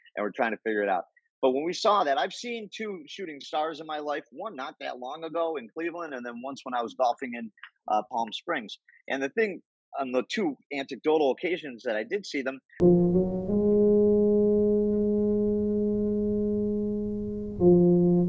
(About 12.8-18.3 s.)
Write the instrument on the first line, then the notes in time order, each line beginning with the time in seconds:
tuba
12.80 F3
13.13 F#3
13.47 G#3
17.59 F3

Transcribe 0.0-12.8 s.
and we're trying to figure it out. But when we saw that, I've seen two shooting stars in my life. One not that long ago in Cleveland, and then once when I was golfing in uh, Palm Springs. And the thing on the two anecdotal occasions that I did see them,